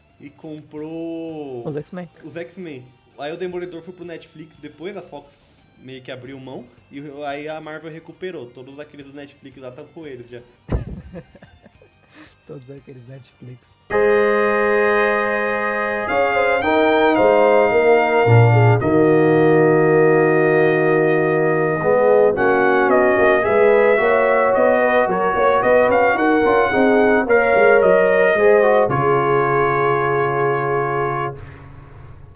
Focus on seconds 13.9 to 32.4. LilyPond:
<<
  \new Staff \with { instrumentName = "trumpet" } { \time 4/4 \tempo 4 = 110 dis''1 | f''4 g''4 f''2~ | f''4 dis''2.~ | dis''2.~ dis''8 fis''8~ |
fis''8 dis''4 e''2 dis''8~ | dis''8 cis''4 dis''8 f''8 fis''4.~ | fis''8 f''4 dis''2 cis''8~ | cis''1 | }
  \new Staff \with { instrumentName = "horn" } { \time 4/4 c''1 | cis''8 c''8 ais'4 c''4 ais'4~ | ais'8 gis'8 fis'2.~ | fis'2~ fis'8 gis'4 fis'8~ |
fis'4. b'4 cis''4. | b'8 ais'8 cis''8 b'4 ais'4 gis'8~ | gis'8 cis''2 c''4 gis'8~ | gis'1 | }
  \new Staff \with { instrumentName = "trombone" } { \time 4/4 gis'1~ | gis'4 dis'2. | d'4 ais2.~ | ais2~ ais8 b4 cis'8~ |
cis'4. gis'4 fis'4.~ | fis'2. f'8 dis'8~ | dis'8 ais'2 gis'8 fis'8 f'8~ | f'1 | }
  \new Staff \with { instrumentName = "tuba" } { \time 4/4 gis1 | cis'4 dis'4 gis4 ais4 | ais,4 dis2.~ | dis2~ dis8 gis4 ais8~ |
ais8 b8 ais8 gis4 ais4 b8~ | b8 fis8 ais8 b8 cis'8 dis'8 cis'8 c'8~ | c'8 ais8 gis8 fis4 gis4 cis8~ | cis1 | }
>>